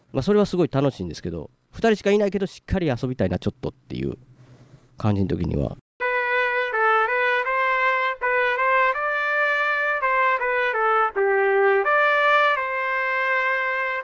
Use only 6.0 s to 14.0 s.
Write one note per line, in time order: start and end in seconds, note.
6.00 6.73 B4
6.73 7.07 A4
7.07 7.44 B4
7.44 8.18 C5
8.22 8.57 B4
8.57 8.93 C5
8.94 10.01 D5
10.01 10.38 C5
10.39 10.73 B4
10.73 11.10 A4
11.16 11.84 G4
11.84 12.56 D5
12.56 14.03 C5